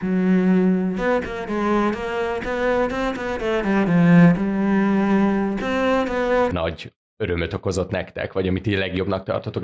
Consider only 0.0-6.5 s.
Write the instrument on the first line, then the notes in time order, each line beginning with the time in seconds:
cello
0.01 F#3
0.97 B3
1.25 A#3
1.48 G#3
1.93 A#3
2.44 B3
2.90 C4
3.15 B3
3.40 A3
3.64 G3
3.86 F3
4.36 G3
5.60 C4
6.07 B3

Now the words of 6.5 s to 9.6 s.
nagy örömöt okozott nektek, vagy amit így legjobbnak tartotok.